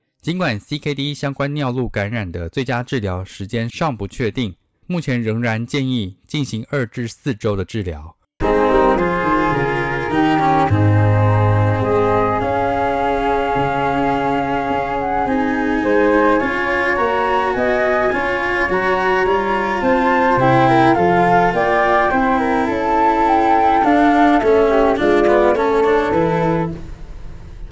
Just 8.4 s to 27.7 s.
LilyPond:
<<
  \new Staff \with { instrumentName = "flute" } { \time 4/4 \tempo 4 = 105 gis'8 ais'8 c''4 ais'2 | gis'2 dis''4 f''4~ | f''2.~ f''8 fis''8 | gis''2. ais''4 |
gis''2 ais''2 | a''4 g''4 f''4 g''4~ | g''4 a''4 g''4 f''4 | e''4 d''4 cis''4 b'4 | }
  \new Staff \with { instrumentName = "flute" } { \time 4/4 dis'4 gis'2 g'4 | dis'2 gis'2~ | gis'1~ | gis'4 c''4 cis''2 |
dis''4 cis''2. | c''4. ais'8 a'4 d''4 | c''8 ais'8 a'2.~ | a'8 g'8 f'4 a'2 | }
  \new Staff \with { instrumentName = "cello" } { \time 4/4 c'4 f'2 dis'8 cis'8 | c'2. cis'4~ | cis'1 | dis'2 f'4 fis'4~ |
fis'4 f'4 fis'4 f'4~ | f'4 e'4 f'2 | e'2. d'4 | cis'4 d'8 b8 cis'8 d'8 e'4 | }
  \new Staff \with { instrumentName = "tuba" } { \time 4/4 gis8 g8 f8 dis8 cis4 dis4 | gis,2 gis4 cis'4~ | cis'4 cis2 cis'4 | c'4 gis4 cis'4 ais4 |
b4 cis'4 fis4 g4 | c'4 c4 f4 ais4 | c'4 cis'2 d'4 | a4 gis4 a4 e4 | }
>>